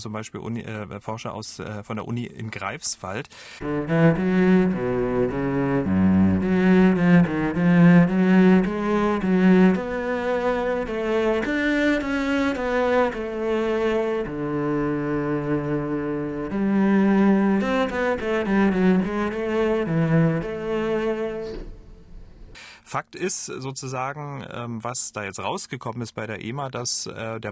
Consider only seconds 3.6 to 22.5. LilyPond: \new Staff \with { instrumentName = "cello" } { \time 4/4 \tempo 4 = 107 d8 e8 fis4 b,4 cis4 | fis,4 fis4 f8 dis8 f4 | fis4 gis4 fis4 b4~ | b4 a4 d'4 cis'4 |
b4 a2 d4~ | d2. g4~ | g4 c'8 b8 a8 g8 fis8 gis8 | a4 e4 a2 | }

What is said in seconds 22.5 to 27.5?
Fakt ist sozusagen, ähm, was da jetzt rausgekommen ist bei der EMA, dass äh, der